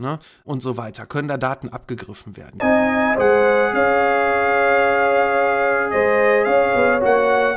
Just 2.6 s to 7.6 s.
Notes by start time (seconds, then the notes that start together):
2.60 C4 D#4 D#5 G#5
3.15 G#3 G#4 C5 F#5
3.73 C#4 C#5 F5
5.91 G#3 C5 D#5
6.44 C#4 C#5 F5
6.75 B3
7.00 A#3 F#4 F#5